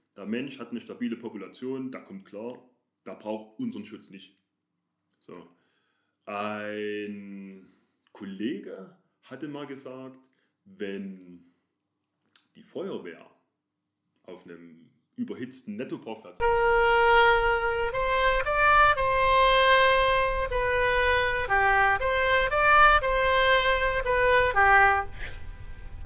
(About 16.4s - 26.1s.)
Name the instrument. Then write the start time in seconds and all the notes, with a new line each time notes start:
oboe
16.40 A#4
17.93 C5
18.45 D5
18.95 C5
20.50 B4
21.48 G4
22.00 C5
22.50 D5
23.01 C5
24.04 B4
24.54 G4